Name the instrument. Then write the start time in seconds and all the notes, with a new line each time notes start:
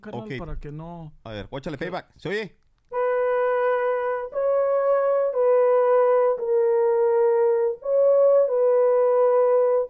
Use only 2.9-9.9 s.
horn
2.91 B4
4.32 C#5
5.33 B4
6.38 A#4
7.82 C#5
8.48 B4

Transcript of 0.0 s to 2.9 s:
carnal, para que no... A ver, échale payback. ¿Se oye?